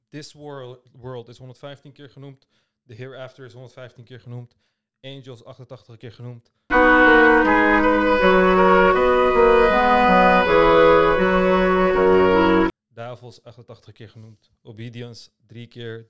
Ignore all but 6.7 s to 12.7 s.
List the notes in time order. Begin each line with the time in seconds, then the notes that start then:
6.70 B3 D#4 F#4 B4
7.05 A#3
7.43 G#3 G#4
7.81 B4
8.18 F#3 F#4 C#5
8.57 A#4
8.93 B3 B4 D#5
9.33 A#3
9.69 G#3 B3
10.07 F#3
10.44 E3 G#4 C#5
11.16 F#3 F#4
11.94 F#2 A#4
12.32 E4